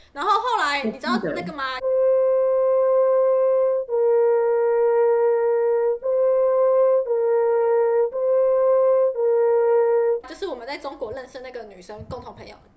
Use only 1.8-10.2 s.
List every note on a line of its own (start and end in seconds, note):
1.80 3.88 C5
3.88 5.98 A#4
6.02 7.05 C5
7.05 8.11 A#4
8.12 9.14 C5
9.14 10.20 A#4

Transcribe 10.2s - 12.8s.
就是我们在中国认识那个女生共同朋友